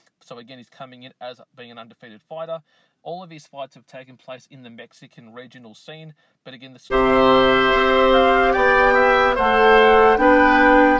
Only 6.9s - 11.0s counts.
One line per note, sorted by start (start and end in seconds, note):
6.90 7.73 C3
6.90 9.37 G4
6.90 8.53 C5
6.90 8.12 E5
7.73 8.55 C4
8.12 8.52 F5
8.52 9.37 B3
8.52 8.94 D5
8.52 9.34 G5
8.94 9.35 E5
9.35 10.17 A3
9.35 10.17 A4
9.35 10.17 C5
9.35 10.17 F#5
10.17 11.00 B3
10.17 10.99 D4
10.17 11.00 B4
10.17 10.99 G5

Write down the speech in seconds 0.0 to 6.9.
So again, he's coming in as being an undefeated fighter. All of his fights have taken place in the Mexican regional scene, but again, this